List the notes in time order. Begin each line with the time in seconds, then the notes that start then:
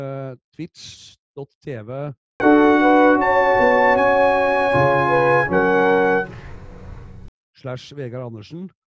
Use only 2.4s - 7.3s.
2.40 D4 F#4 A4 F#5
2.81 B4
3.15 C#4 C#5 A5
3.59 B3
3.96 C#4 G#5
4.72 C#3 F4
5.08 B4
5.46 F#3 C#4 A#4 F#5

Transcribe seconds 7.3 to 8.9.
slash Vegard Andersen.